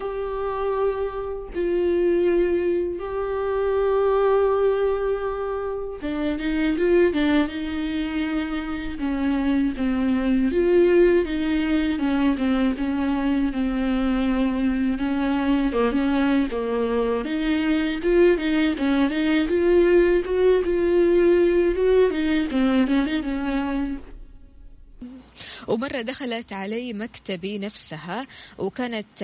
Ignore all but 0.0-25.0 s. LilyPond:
\new Staff \with { instrumentName = "viola" } { \time 4/4 \tempo 4 = 80 g'2 f'2 | g'1 | d'8 dis'8 f'8 d'8 dis'2 | cis'4 c'4 f'4 dis'4 |
cis'8 c'8 cis'4 c'2 | cis'4 ais16 cis'8. ais4 dis'4 | f'8 dis'8 cis'8 dis'8 f'4 fis'8 f'8~ | f'4 fis'8 dis'8 c'8 cis'16 dis'16 cis'4 | }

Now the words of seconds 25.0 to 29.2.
ومرة دخلت علي مكتبي نفسها وكانت